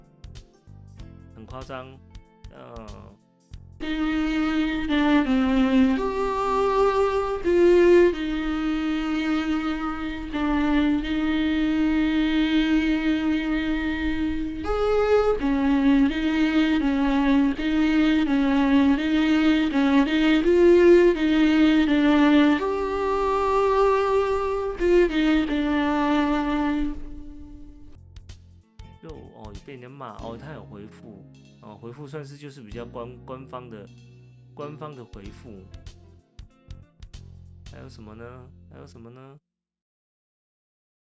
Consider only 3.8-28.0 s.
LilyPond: \new Staff \with { instrumentName = "viola" } { \time 4/4 \tempo 4 = 83 dis'4. d'8 c'4 g'4~ | g'4 f'4 dis'2~ | dis'4 d'4 dis'2~ | dis'2. gis'4 |
cis'4 dis'4 cis'4 dis'4 | cis'4 dis'4 cis'8 dis'8 f'4 | dis'4 d'4 g'2~ | g'4 f'8 dis'8 d'2 | }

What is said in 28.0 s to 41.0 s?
就哦，也被人家骂哦，他有回复哦，回复算是就是比较官官方的官方的回复。还有什么呢？还有什么呢？